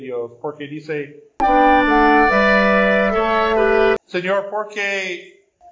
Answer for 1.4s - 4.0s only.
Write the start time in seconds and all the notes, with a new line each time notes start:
1.40 B3 D4 D5 G5
1.85 A3 F#5
2.28 G3 B4 E5
3.10 A3 A4 C#5
3.56 G4 B4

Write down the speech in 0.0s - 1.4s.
Dios, porque dice,